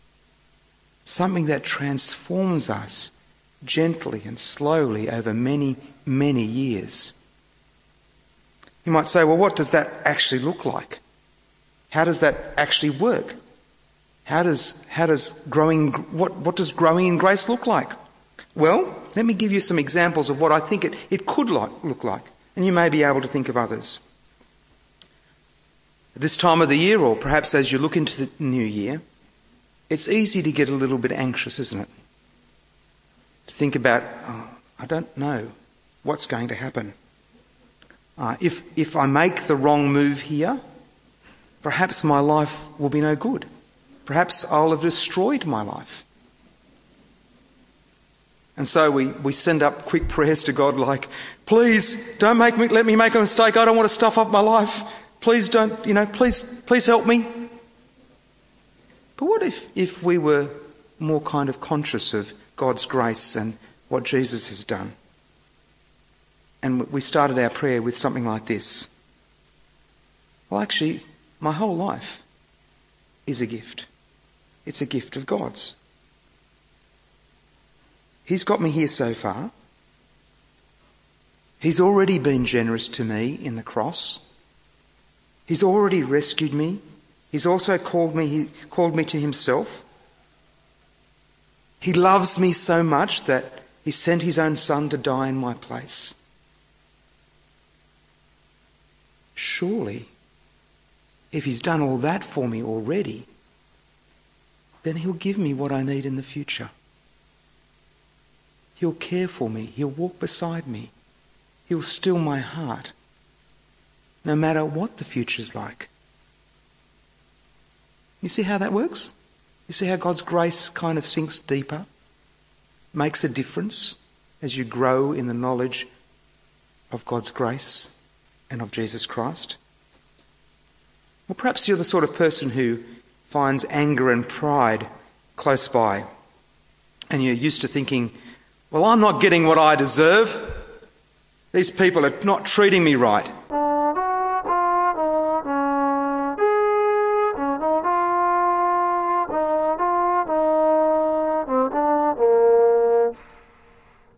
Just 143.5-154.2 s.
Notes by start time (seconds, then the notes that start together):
143.50 D4
143.95 F#4
144.47 F4
144.95 D#4
145.44 C#4
146.37 G#4
147.36 C#4
147.60 D#4
147.83 F4
149.30 D#4
149.78 F4
150.26 D#4
151.46 C4
151.72 D4
152.16 A#3